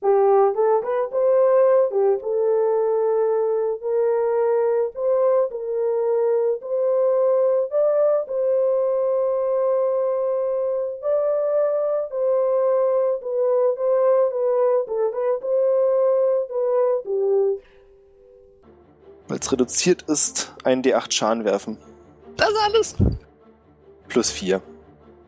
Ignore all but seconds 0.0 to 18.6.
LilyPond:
\new Staff \with { instrumentName = "horn" } { \time 4/4 \tempo 4 = 109 g'4 a'8 b'8 c''4. g'8 | a'2. ais'4~ | ais'4 c''4 ais'2 | c''2 d''4 c''4~ |
c''1 | d''2 c''2 | b'4 c''4 b'4 a'8 b'8 | c''2 b'4 g'4 | }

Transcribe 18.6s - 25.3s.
weil es reduziert ist, einen D8 Schaden werfen. Das alles. Plus 4.